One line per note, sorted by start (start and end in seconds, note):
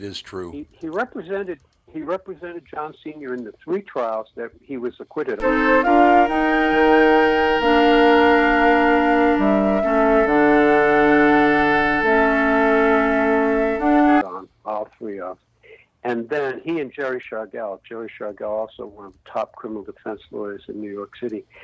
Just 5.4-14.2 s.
5.40 5.86 C4
5.40 5.83 D#4
5.40 5.84 A4
5.40 5.83 C5
5.83 6.28 D4
5.83 6.27 F4
5.83 9.82 A#4
5.83 6.27 F5
6.28 6.72 D#4
6.28 7.61 D#4
6.28 7.61 G5
6.72 7.60 D#3
7.60 9.36 A#3
7.60 9.81 D4
7.60 9.37 F5
9.38 9.82 G3
9.38 10.27 E5
9.81 10.25 A3
9.81 10.26 C#4
9.81 14.02 A4
10.25 12.01 D3
10.25 12.04 D4
10.25 12.03 F#5
12.02 13.78 A3
12.02 13.79 C#4
12.02 13.79 E5
13.78 14.21 D4
13.78 14.21 F#5
14.06 14.21 G#4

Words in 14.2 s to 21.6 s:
on, all three of. And then he and Jerry Shargel, Jerry Shargel, also one of the top criminal defense lawyers in New York City.